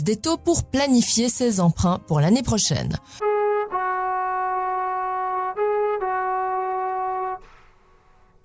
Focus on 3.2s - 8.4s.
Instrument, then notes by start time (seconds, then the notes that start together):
trombone
3.20 G#4
3.71 F#4
5.56 G#4
6.00 F#4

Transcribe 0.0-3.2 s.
des taux pour planifier ses emprunts pour l'année prochaine.